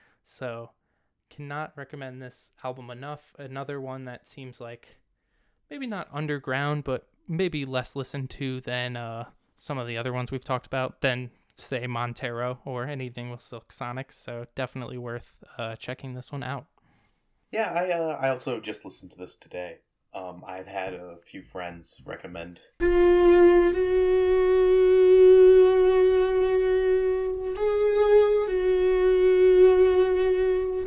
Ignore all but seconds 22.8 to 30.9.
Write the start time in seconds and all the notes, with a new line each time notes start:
22.80 F4
23.74 F#4
27.55 G#4
28.47 F#4